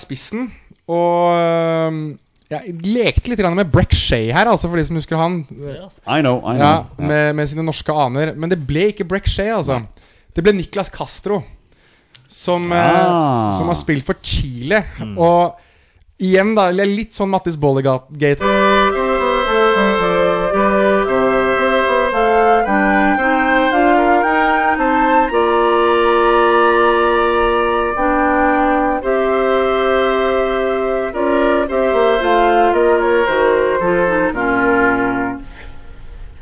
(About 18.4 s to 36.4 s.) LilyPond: <<
  \new Staff \with { instrumentName = "flute" } { \time 4/4 \tempo 4 = 113 d''4 e''2 d''4~ | d''4 e''2 f''4 | g''2 f''4 g''4 | a''4 ais''2.~ |
ais''2 g''2 | e''1 | d''4 e''4 f''4 dis''8 cis''8 | c''2 ais'2 | }
  \new Staff \with { instrumentName = "oboe" } { \time 4/4 b'4 c''2. | b'4 c''2. | b'4 c''4. ais'4. | c''4 d''2.~ |
d''1 | c''1 | ais'4 c''2 ais'4~ | ais'4 a'4 f'2 | }
  \new Staff \with { instrumentName = "clarinet" } { \time 4/4 g'2 a'2 | g'2. a'4 | d'4 dis'4 f'4 dis'4~ | dis'4 f'2.~ |
f'2 d'2 | g'1 | f'4 g'4 f'2 | fis'4 f'8 dis'8 cis'2 | }
  \new Staff \with { instrumentName = "bassoon" } { \time 4/4 g4 c'8 b8 a8 g8 f4 | g4 c4 c'8 b8 a4 | g4 c'4 d'4 dis'4 | c'4 ais2.~ |
ais2 b2 | c'1 | cis'4 c'8 ais8 a4 ais4 | dis4 f4 ais,2 | }
>>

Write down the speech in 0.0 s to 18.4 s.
spissen. Og jeg lekte litt grann med Breck Shay her, altså for de som husker han. I know, I know. Ja, med, med sine norske aner. Men det ble ikke Breck Shay, altså. Det ble Niklas Castro. Som, Ah. eh, som har spilt for Chile. Og igjen, da, litt sånn Mattis Bollegate